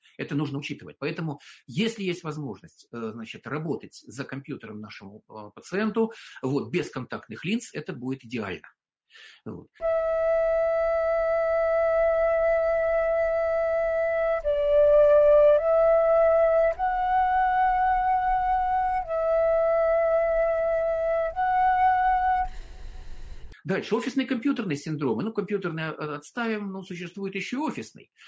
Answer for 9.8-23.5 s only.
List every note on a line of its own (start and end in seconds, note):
9.80 14.42 E5
14.43 15.58 D5
15.58 16.73 E5
16.75 19.03 F#5
19.03 21.31 E5
21.31 22.47 F#5